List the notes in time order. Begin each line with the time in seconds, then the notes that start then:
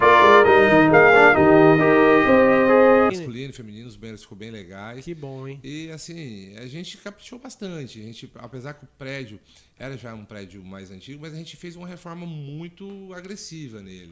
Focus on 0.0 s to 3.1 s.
0.00 A#3 F4 A#4 D5
0.21 G#3
0.44 G3 D#4 D#5
0.68 D#3
0.88 A#3 G#4 F5
1.15 D4
1.33 D#3 D#4 G4 D#5
1.78 D#4 G4 A#4
2.25 C4 C5
2.68 G#4